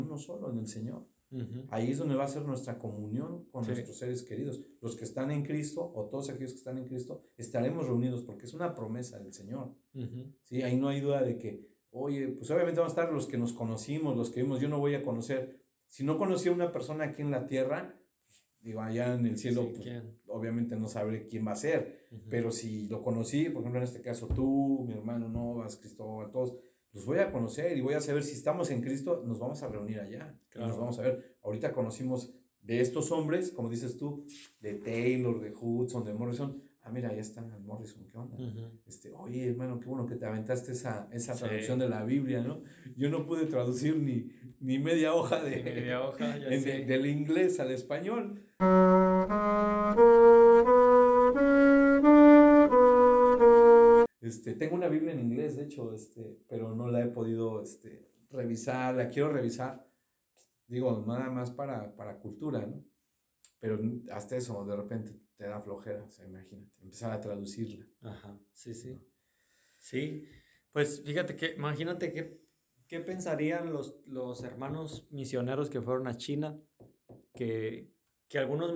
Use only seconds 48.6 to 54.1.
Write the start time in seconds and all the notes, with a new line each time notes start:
48.60 F#3
49.28 G#3
49.95 A#3
50.63 B3
51.33 C#4
52.02 D4
52.69 B3
53.38 A#3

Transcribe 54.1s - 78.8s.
Este, tengo una Biblia en inglés, de hecho, este, pero no la he podido este, revisar, la quiero revisar, digo, nada más para, para cultura, ¿no? Pero hasta eso, de repente te da flojera, o sea, imagínate, empezar a traducirla. Ajá, sí, sí. Sí, pues fíjate que, imagínate qué, qué pensarían los, los hermanos misioneros que fueron a China, que, que algunos